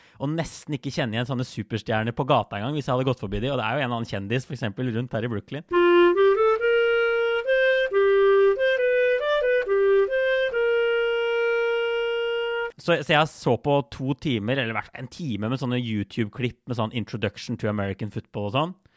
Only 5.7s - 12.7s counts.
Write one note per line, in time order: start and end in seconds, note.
5.71 6.14 F4
6.14 6.35 G4
6.35 6.57 A4
6.59 7.44 A#4
7.44 7.88 C5
7.91 8.56 G4
8.56 8.78 C5
8.78 9.20 B4
9.20 9.41 D5
9.41 9.63 B4
9.66 10.07 G4
10.07 10.51 C5
10.52 12.70 A#4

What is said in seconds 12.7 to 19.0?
Så, så jeg så på to timer, eller hvert fall en time med sånne YouTube-klipp med sånn Introduction to American Football og sånn,